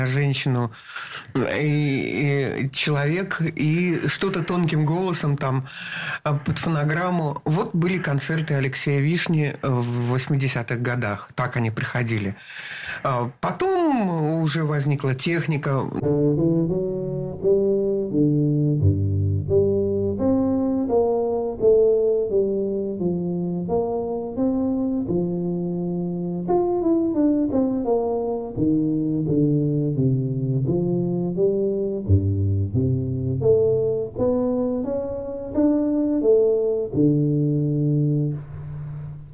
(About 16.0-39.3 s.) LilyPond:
\new Staff \with { instrumentName = "tuba" } { \time 4/4 \tempo 4 = 86 d8 e8 fis4 g4 d4 | g,4 g4 c'4 ais4 | a4 g4 f4 ais4 | c'4 f2 f'8 e'8 |
d'8 c'8 ais4 dis4 d4 | c4 f4 g4 g,4 | c4 a4 b4 cis'4 | d'4 a4 d2 | }